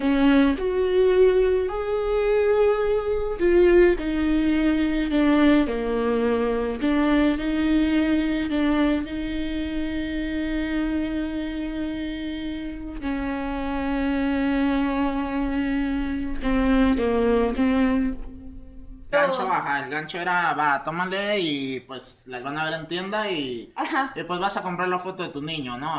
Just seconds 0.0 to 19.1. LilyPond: \new Staff \with { instrumentName = "viola" } { \time 4/4 \tempo 4 = 106 cis'4 fis'2 gis'4~ | gis'2 f'4 dis'4~ | dis'4 d'4 ais2 | d'4 dis'2 d'4 |
dis'1~ | dis'2. cis'4~ | cis'1~ | cis'4 c'4 ais4 c'4 | }